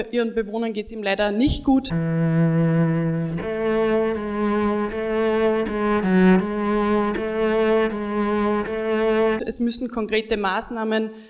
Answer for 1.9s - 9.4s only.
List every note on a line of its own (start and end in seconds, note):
1.90 3.38 E3
3.42 4.15 A3
4.15 4.90 G#3
4.91 5.66 A3
5.68 6.03 G#3
6.03 6.39 F#3
6.39 7.14 G#3
7.16 7.90 A3
7.90 8.65 G#3
8.66 9.39 A3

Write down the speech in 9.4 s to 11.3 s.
Es müssen konkrete Maßnahmen